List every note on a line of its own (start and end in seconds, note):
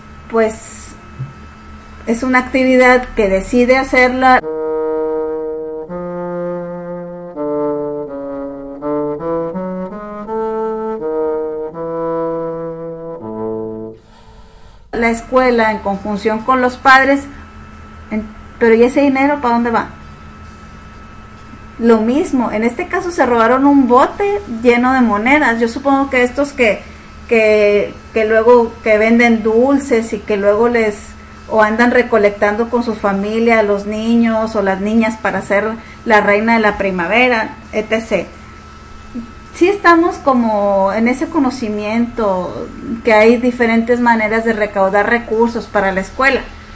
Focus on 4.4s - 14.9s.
4.40 5.86 D#3
5.87 7.34 F3
7.34 8.06 D3
8.06 8.79 C#3
8.79 9.16 D3
9.18 9.52 E3
9.52 9.89 F#3
9.89 10.25 G#3
10.25 10.98 A3
10.98 11.71 D#3
11.72 13.18 E3
13.19 13.92 A2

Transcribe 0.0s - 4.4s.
pues es una actividad que decide hacer la,